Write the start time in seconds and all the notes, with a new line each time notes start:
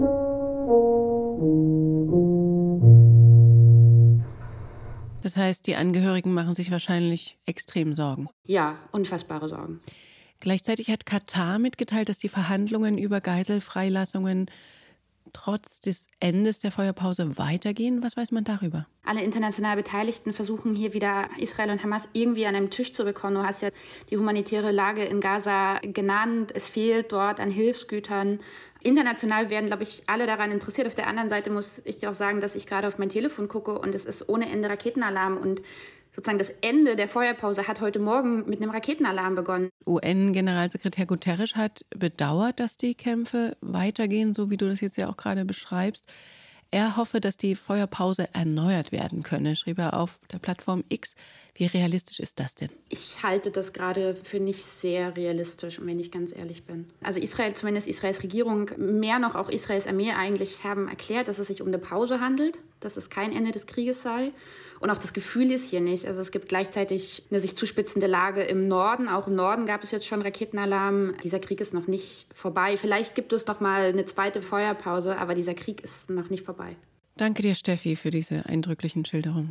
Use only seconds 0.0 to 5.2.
0.00 C#4
0.67 A#3
1.37 D#3
2.10 F3
2.80 A#2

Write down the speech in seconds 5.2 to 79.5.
Das heißt, die Angehörigen machen sich wahrscheinlich extrem Sorgen. Ja, unfassbare Sorgen. Gleichzeitig hat Katar mitgeteilt, dass die Verhandlungen über Geiselfreilassungen trotz des Endes der Feuerpause weitergehen? Was weiß man darüber? Alle international Beteiligten versuchen hier wieder Israel und Hamas irgendwie an einem Tisch zu bekommen. Du hast ja die humanitäre Lage in Gaza genannt. Es fehlt dort an Hilfsgütern. International werden, glaube ich, alle daran interessiert. Auf der anderen Seite muss ich dir auch sagen, dass ich gerade auf mein Telefon gucke und es ist ohne Ende Raketenalarm und sozusagen das Ende der Feuerpause hat heute Morgen mit einem Raketenalarm begonnen. UN-Generalsekretär Guterres hat bedauert, dass die Kämpfe weitergehen, so wie du das jetzt ja auch gerade beschreibst. Er hoffe, dass die Feuerpause erneuert werden könne, schrieb er auf der Plattform X. Wie realistisch ist das denn? Ich halte das gerade für nicht sehr realistisch, wenn ich ganz ehrlich bin. Also Israel, zumindest Israels Regierung, mehr noch auch Israels Armee eigentlich haben erklärt, dass es sich um eine Pause handelt, dass es kein Ende des Krieges sei. Und auch das Gefühl ist hier nicht. Also es gibt gleichzeitig eine sich zuspitzende Lage im Norden. Auch im Norden gab es jetzt schon Raketenalarm. Dieser Krieg ist noch nicht vorbei. Vielleicht gibt es noch mal eine zweite Feuerpause, aber dieser Krieg ist noch nicht vorbei. Danke dir, Steffi, für diese eindrücklichen Schilderungen.